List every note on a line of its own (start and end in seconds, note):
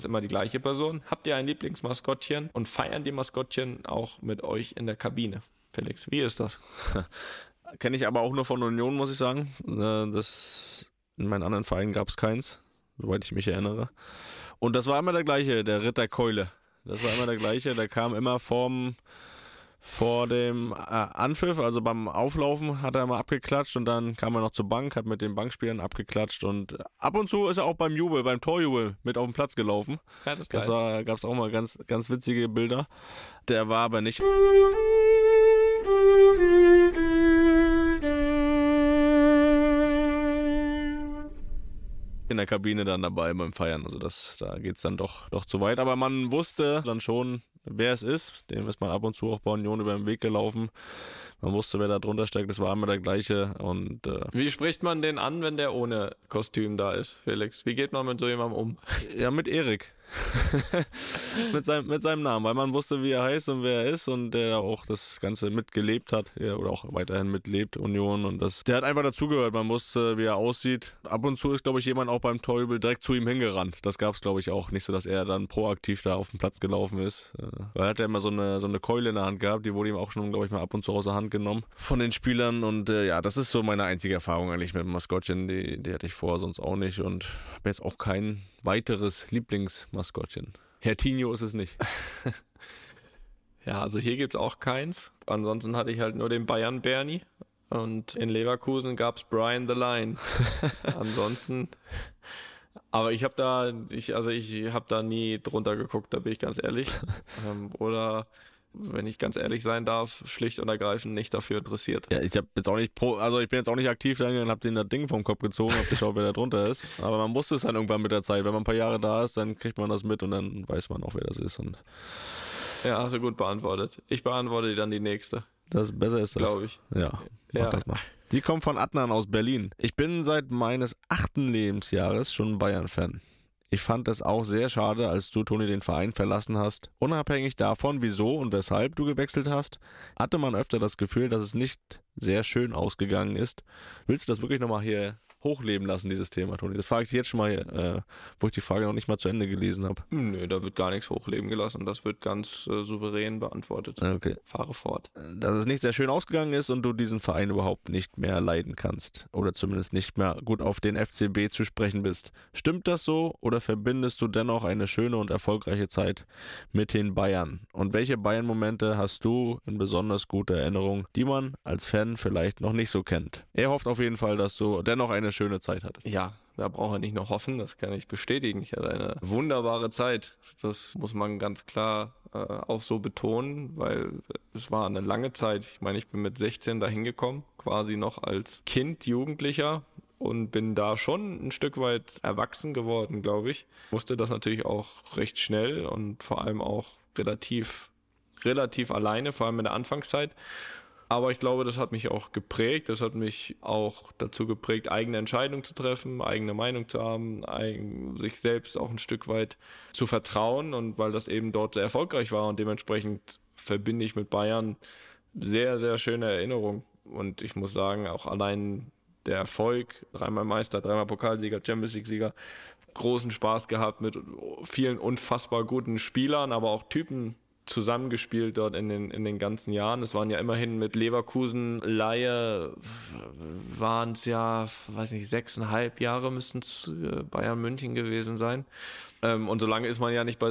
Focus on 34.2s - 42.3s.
34.20 34.73 G4
34.73 35.82 A4
35.85 36.37 G4
36.37 36.91 F4
36.95 38.01 E4
38.01 41.28 D4